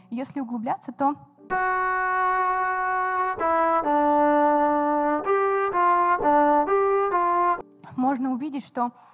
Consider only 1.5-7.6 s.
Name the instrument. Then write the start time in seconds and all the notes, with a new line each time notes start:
trombone
1.50 F#4
3.39 E4
3.83 D4
5.25 G4
5.72 F4
6.22 D4
6.66 G4
7.11 F4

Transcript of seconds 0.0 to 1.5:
И если углубляться, то